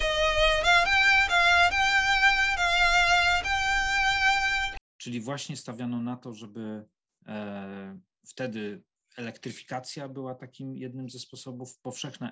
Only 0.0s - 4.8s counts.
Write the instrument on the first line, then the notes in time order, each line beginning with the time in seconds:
violin
0.00 D#5
0.63 F5
0.85 G5
1.29 F5
1.71 G5
2.56 F5
3.44 G5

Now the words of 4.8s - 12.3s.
czyli właśnie stawiano na to, żeby e, wtedy elektryfikacja była takim jednym ze sposobów, powszechna